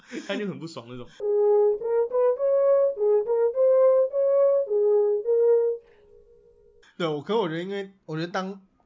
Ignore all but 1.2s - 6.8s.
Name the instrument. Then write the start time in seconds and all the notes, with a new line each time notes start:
horn
1.20 G#4
1.80 A#4
2.10 B4
2.36 C#5
2.96 G#4
3.25 A#4
3.53 C5
4.10 C#5
4.66 G#4
5.24 A#4